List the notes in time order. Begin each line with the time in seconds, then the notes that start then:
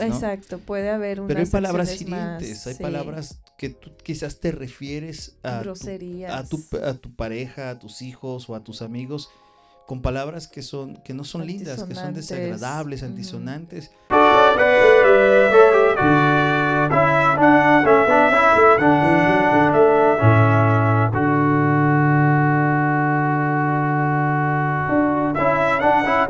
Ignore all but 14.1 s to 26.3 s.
14.10 D4 F#4 A4 D5
14.32 C#4
14.54 B3 B4 D5 F#5
14.81 A3
15.03 G3 E5
15.50 A3 A4 C#5
15.72 G4
15.95 D3 F#4 A4 D5
16.90 C#4 E4 E5
17.36 D4 F#5
17.83 A3 C#4 E5
18.06 B3 D4
18.29 C#4 E4
18.55 A3
18.78 D3 D4 F#5
19.02 E3
19.26 F#3
19.51 D3
19.72 A3 E5
20.18 A2 C#4
21.12 D3 F#4 D5
24.88 D4
25.33 C#4 E4 E5
25.80 D4 F#5
26.05 C#4 E4